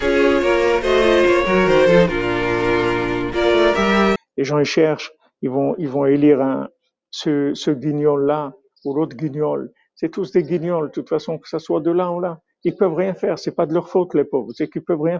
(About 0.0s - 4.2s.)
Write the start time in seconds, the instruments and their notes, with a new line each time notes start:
0.00 cello C#4, viola F4, violin G#4 C#5
0.42 cello A#3, violin A#4
0.81 cello A3, viola F#4, violin C5 D#5
1.02 viola F4
1.26 cello A#3, violin C#5
1.45 cello F#3, viola F#4, violin A#4
1.66 cello D#3, violin C5
1.86 cello F3, viola F4, violin A4
1.97 viola D#4
2.07 cello A#2, viola D4, violin F4 A#4
3.32 cello A#3, viola F4, violin A#4 D5
3.51 cello A3
3.73 cello G3, viola G4, violin E5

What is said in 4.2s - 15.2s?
Les gens ils cherchent, ils vont, ils vont élire un, ce, ce guignol-là ou l'autre guignol. C'est tous des guignols, de toute façon, que ça soit de là ou là. Ils peuvent rien faire, c'est pas de leur faute, les pauvres, c'est qu'ils peuvent rien